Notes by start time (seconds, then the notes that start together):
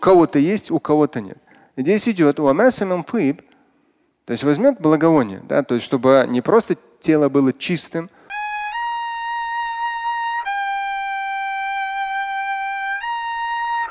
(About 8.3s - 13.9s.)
8.30 G#5
8.72 A#5
10.44 G5
13.01 A#5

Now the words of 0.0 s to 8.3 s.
У кого-то есть, у кого-то нет. Здесь идет то есть возьмет благовоние, да, то есть чтобы не просто тело было чистым,